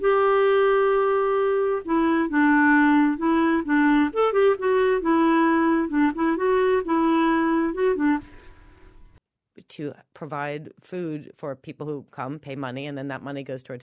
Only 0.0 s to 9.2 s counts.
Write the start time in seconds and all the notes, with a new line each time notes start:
0.00 G4
1.85 E4
2.29 D4
3.17 E4
3.64 D4
4.13 A4
4.32 G4
4.58 F#4
5.01 E4
5.88 D4
6.14 E4
6.36 F#4
6.85 E4
7.73 F#4
7.95 D4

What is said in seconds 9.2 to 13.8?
to provide food for people who come, pay money, and then that money goes towards